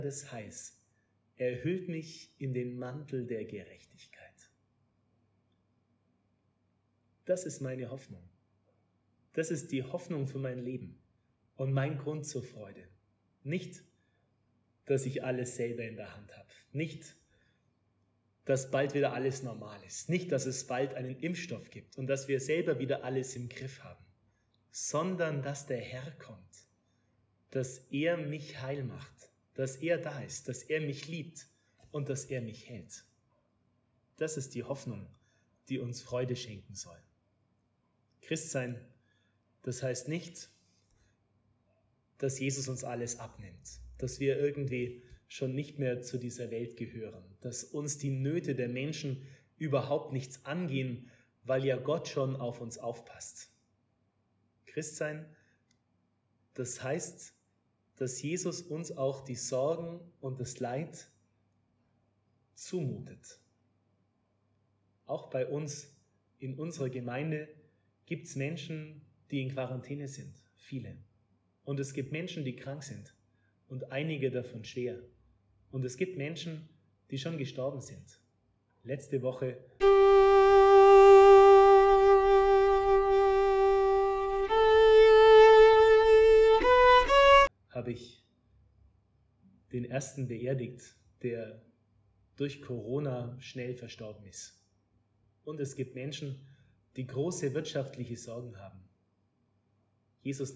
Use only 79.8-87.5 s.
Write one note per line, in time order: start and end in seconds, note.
79.81 84.48 G4
84.48 86.61 A4
86.62 87.05 B4
87.08 87.47 C#5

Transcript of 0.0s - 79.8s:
des Heils er hüllt mich in den Mantel der Gerechtigkeit. Das ist meine Hoffnung. Das ist die Hoffnung für mein Leben und mein Grund zur Freude. Nicht, dass ich alles selber in der Hand habe. Nicht, dass bald wieder alles normal ist. Nicht, dass es bald einen Impfstoff gibt und dass wir selber wieder alles im Griff haben. Sondern, dass der Herr kommt. Dass er mich heil macht dass er da ist, dass er mich liebt und dass er mich hält. Das ist die Hoffnung, die uns Freude schenken soll. Christsein, das heißt nicht, dass Jesus uns alles abnimmt, dass wir irgendwie schon nicht mehr zu dieser Welt gehören, dass uns die Nöte der Menschen überhaupt nichts angehen, weil ja Gott schon auf uns aufpasst. Christsein, das heißt, dass Jesus uns auch die Sorgen und das Leid zumutet. Auch bei uns in unserer Gemeinde gibt es Menschen, die in Quarantäne sind, viele. Und es gibt Menschen, die krank sind und einige davon schwer. Und es gibt Menschen, die schon gestorben sind. Letzte Woche